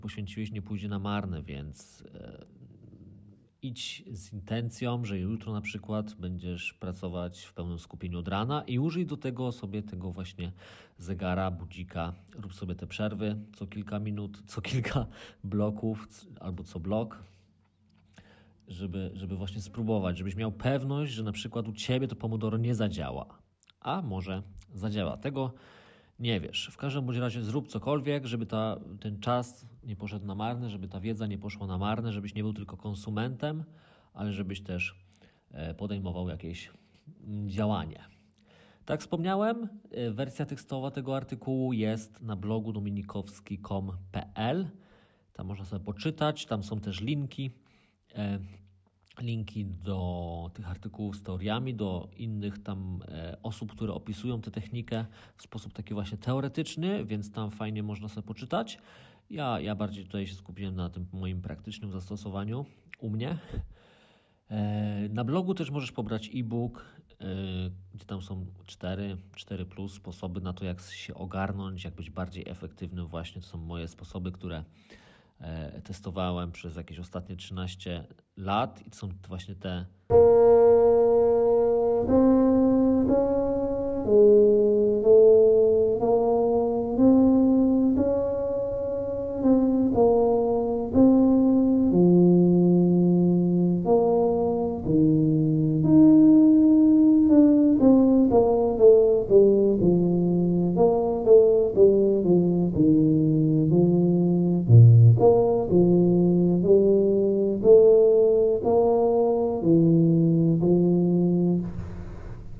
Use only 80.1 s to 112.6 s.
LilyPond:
\new Staff \with { instrumentName = "tuba" } { \time 4/4 \tempo 4 = 61 ais2 c'4 cis'4 | gis4 a4 ais4 c'4 | cis'4. c'8 ais4 c'4 | f2 ais4 dis4 |
dis'4. d'8 c'8 ais8 a8 g8 | f4 ais8 a8 g8 f8 dis4 | f4 ais,8 ais8 f4 g4 | a4 ais4 e4 f4 | }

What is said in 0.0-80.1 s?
poświęciłeś, nie pójdzie na marne, więc e, idź z intencją, że jutro na przykład będziesz pracować w pełnym skupieniu od rana i użyj do tego sobie tego właśnie zegara, budzika. Rób sobie te przerwy co kilka minut, co kilka bloków albo co blok, żeby, żeby właśnie spróbować, żebyś miał pewność, że na przykład u Ciebie to Pomodoro nie zadziała a może zadziała. Tego nie wiesz. W każdym bądź razie zrób cokolwiek, żeby ta, ten czas nie poszedł na marne, żeby ta wiedza nie poszła na marne, żebyś nie był tylko konsumentem, ale żebyś też e, podejmował jakieś działanie. Tak wspomniałem, e, wersja tekstowa tego artykułu jest na blogu dominikowski.com.pl. Tam można sobie poczytać, tam są też linki. Linki do tych artykułów z teoriami, do innych tam e, osób, które opisują tę technikę w sposób taki właśnie teoretyczny, więc tam fajnie można sobie poczytać. Ja, ja bardziej tutaj się skupiłem na tym moim praktycznym zastosowaniu u mnie. E, na blogu też możesz pobrać e-book, e, gdzie tam są cztery, cztery plus sposoby na to, jak się ogarnąć, jak być bardziej efektywnym. Właśnie to są moje sposoby, które testowałem przez jakieś ostatnie 13 lat i to są właśnie te